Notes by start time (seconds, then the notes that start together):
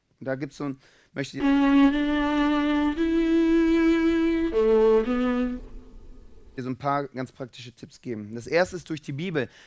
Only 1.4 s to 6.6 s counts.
1.40 C#4
1.91 D4
2.96 E4
4.52 A3
5.05 B3